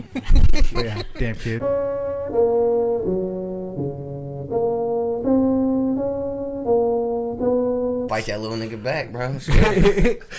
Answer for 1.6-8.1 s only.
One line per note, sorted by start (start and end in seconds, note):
1.60 2.32 C#4
2.32 3.04 A#3
3.05 3.77 F#3
3.77 4.49 C#3
4.50 5.22 A#3
5.23 5.96 C4
5.96 6.65 C#4
6.65 7.37 A#3
7.40 8.09 B3